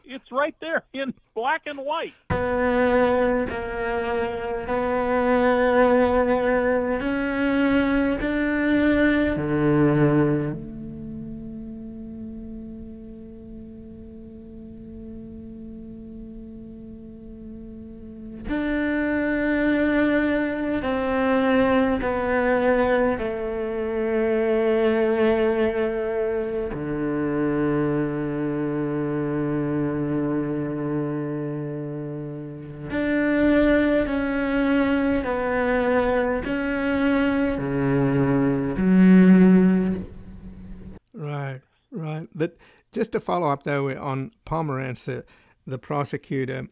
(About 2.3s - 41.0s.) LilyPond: \new Staff \with { instrumentName = "cello" } { \time 4/4 \tempo 4 = 51 b4 ais4 b2 | cis'4 d'4 d4 a4~ | a1~ | a4.~ a16 d'2 c'16~ |
c'8. b4 a2~ a16~ | a8. d2.~ d16~ | d2 d'4 cis'4 | b4 cis'4 cis4 fis4 | }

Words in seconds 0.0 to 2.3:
It's right there in black and white.